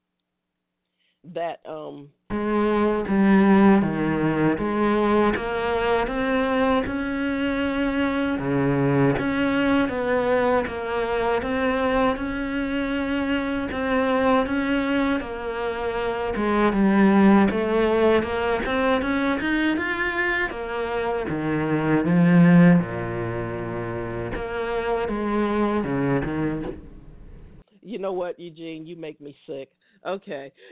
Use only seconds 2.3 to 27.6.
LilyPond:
\new Staff \with { instrumentName = "cello" } { \time 4/4 \tempo 4 = 79 gis4 g4 dis4 gis4 | ais4 c'4 cis'2 | cis4 cis'4 b4 ais4 | c'4 cis'2 c'4 |
cis'4 ais4. gis8 g4 | a4 ais8 c'8 cis'8 dis'8 f'4 | ais4 dis4 f4 ais,4~ | ais,4 ais4 gis4 cis8 dis8 | }